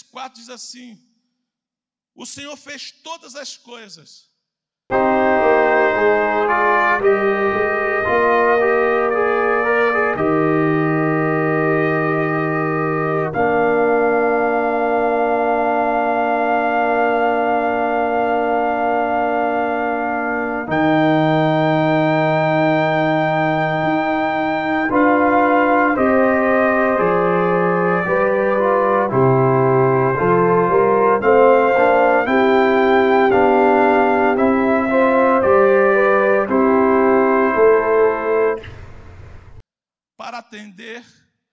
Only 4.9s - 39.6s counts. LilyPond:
<<
  \new Staff \with { instrumentName = "trumpet" } { \time 4/4 \tempo 4 = 57 c''4. d''8 dis''2 | d''4 dis''2. | f''1~ | f''2. g''4~ |
g''2. f''4 | dis''4 d''2 c''4~ | c''4 f''4 g''4 f''4 | e''4 d''4 c''2 | }
  \new Staff \with { instrumentName = "horn" } { \time 4/4 g'4 gis'4 ais'2~ | ais'1~ | ais'1~ | ais'1~ |
ais'2. b'4 | c''2 b'4 g'4 | a'8 ais'8 c''4 g'2~ | g'8 c''4 b'8 g'4 a'4 | }
  \new Staff \with { instrumentName = "trombone" } { \time 4/4 dis'4. f'8 g'4 f'8 g'8 | gis'8 ais'16 gis'16 g'2. | d'1~ | d'2. dis'4~ |
dis'2. f'4 | g'4 gis'4 g'8 f'8 e'4 | f'4 c'8 d'8 e'4 d'4 | e'8 f'8 g'4 e'2 | }
  \new Staff \with { instrumentName = "tuba" } { \time 4/4 c'8 ais8 gis4 g8 gis8 ais4~ | ais4 dis2. | ais1~ | ais2. dis4~ |
dis2 dis'4 d'4 | c'4 f4 g4 c4 | f8 g8 a8 ais8 c'4 b4 | c'4 g4 c'4 a4 | }
>>